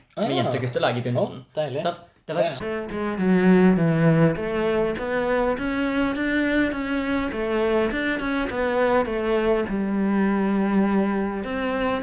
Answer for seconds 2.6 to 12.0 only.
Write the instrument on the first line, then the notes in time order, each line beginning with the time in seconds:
cello
2.60 A3
2.91 G#3
3.18 F#3
3.76 E3
4.35 A3
4.98 B3
5.58 C#4
6.15 D4
6.71 C#4
7.31 A3
7.91 D4
8.19 C#4
8.50 B3
9.05 A3
9.68 G3
11.43 C4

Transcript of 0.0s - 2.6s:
Ah, Med ja. jente- og guttelag i begynnelsen. deilig. Så at det var Ja, ja.